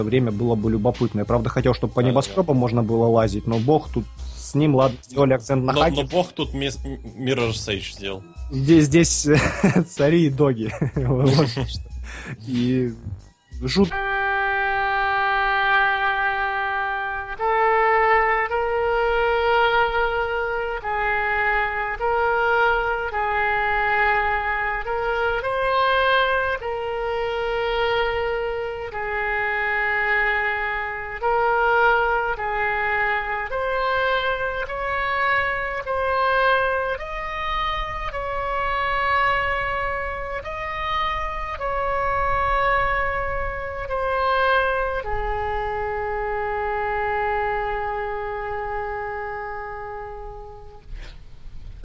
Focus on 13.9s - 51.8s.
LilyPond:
\new Staff \with { instrumentName = "oboe" } { \time 4/4 \tempo 4 = 52 g'2. a'4 | ais'2 gis'4 ais'4 | gis'4. ais'8 c''4 ais'4~ | ais'4 gis'2 ais'4 |
gis'4 c''4 cis''4 c''4 | dis''4 cis''2 dis''4 | cis''2 c''4 gis'4~ | gis'1 | }